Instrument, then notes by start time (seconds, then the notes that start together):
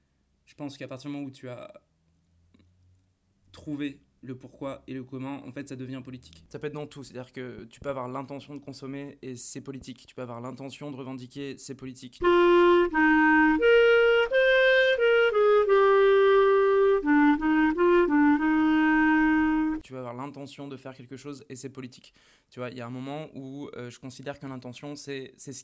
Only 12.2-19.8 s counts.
clarinet
12.21 F4
12.90 D#4
13.59 A#4
14.30 C5
14.98 A#4
15.31 G#4
15.66 G4
17.02 D4
17.37 D#4
17.75 F4
18.07 D4
18.38 D#4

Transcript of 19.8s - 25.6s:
Tu peux avoir l'intention de faire quelque chose et c'est politique. Tu vois, il y a un moment où euh, je considère que l'intention, c'est ce